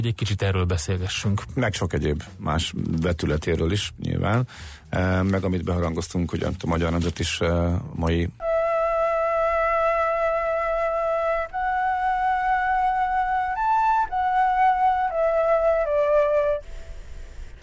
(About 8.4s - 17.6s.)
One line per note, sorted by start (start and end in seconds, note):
8.40 11.48 E5
11.51 13.55 F#5
13.55 14.06 A5
14.09 15.10 F#5
15.10 15.85 E5
15.85 16.62 D5